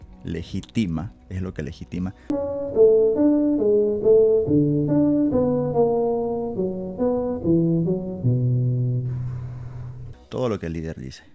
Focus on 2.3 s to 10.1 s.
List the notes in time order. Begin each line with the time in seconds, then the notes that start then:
2.30 C#4
2.74 A3
3.15 D4
3.58 G#3
4.03 A3
4.47 D3
4.88 D4
5.31 B3
5.73 A#3
6.56 F#3
6.98 B3
7.43 E3
7.85 F#3
8.23 B2